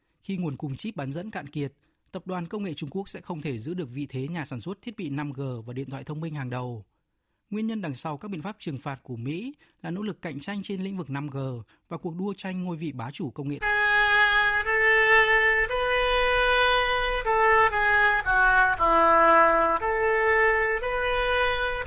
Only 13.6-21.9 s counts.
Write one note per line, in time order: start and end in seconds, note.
13.61 14.64 G#4
14.64 15.68 A4
15.69 17.24 B4
17.24 17.71 A4
17.71 18.22 G#4
18.25 18.76 F#4
18.78 19.80 E4
19.80 20.81 A4
20.81 21.85 B4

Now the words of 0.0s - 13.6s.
Khi nguồn cung chip bán dẫn cạn kiệt, tập đoàn công nghệ Trung Quốc sẽ không thể giữ được vị thế nhà sản xuất thiết bị 5G và điện thoại thông minh hàng đầu. Nguyên nhân đằng sau các biện pháp trừng phạt của Mỹ là nỗ lực cạnh tranh trên lĩnh vực 5G và cuộc đua tranh ngôi vị bá chủ công nghệ